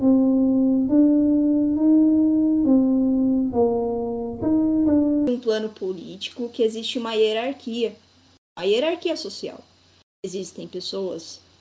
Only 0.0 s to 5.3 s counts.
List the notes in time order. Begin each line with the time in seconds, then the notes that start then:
0.00 C4
0.88 D4
1.76 D#4
2.64 C4
3.52 A#3
4.42 D#4
4.86 D4